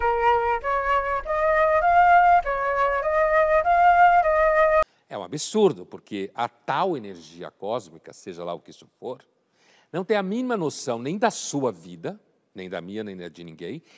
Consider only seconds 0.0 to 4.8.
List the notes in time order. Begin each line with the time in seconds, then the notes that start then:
0.00 A#4
0.62 C#5
1.25 D#5
1.81 F5
2.44 C#5
3.02 D#5
3.63 F5
4.22 D#5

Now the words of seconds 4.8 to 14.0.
É um absurdo, porque a tal energia cósmica, seja lá o que isso for, não tem a mínima noção nem da sua vida, nem da minha, nem da de ninguém,